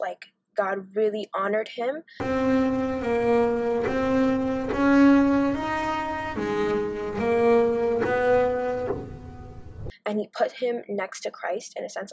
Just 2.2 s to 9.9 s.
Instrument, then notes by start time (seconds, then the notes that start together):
double bass
2.20 C4
3.01 A#3
3.86 C4
4.72 C#4
5.54 D#4
6.36 G#3
7.18 A#3
8.04 B3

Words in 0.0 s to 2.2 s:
Like God really honored him